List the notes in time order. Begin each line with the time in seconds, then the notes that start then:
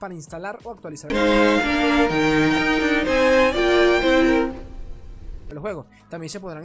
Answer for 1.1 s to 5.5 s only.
1.10 G#3 D#4 C5 F5
1.62 A#3 D4 A#4
2.09 D#3 D#4 G5
2.58 D#4
2.80 D4
3.03 C4 C5 G#5
3.51 A#3 F4 D5 G5
4.01 C4 E4 C5
4.26 A#4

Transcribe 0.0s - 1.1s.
para instalar o actualizar